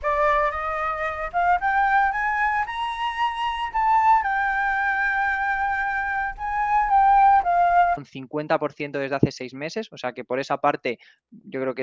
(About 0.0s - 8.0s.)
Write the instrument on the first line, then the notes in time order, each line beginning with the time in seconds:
flute
0.02 D5
0.51 D#5
1.33 F5
1.60 G5
2.11 G#5
2.66 A#5
3.73 A5
4.23 G5
6.37 G#5
6.89 G5
7.43 F5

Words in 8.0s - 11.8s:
un 50% desde hace seis meses, o sea que por esa parte yo creo que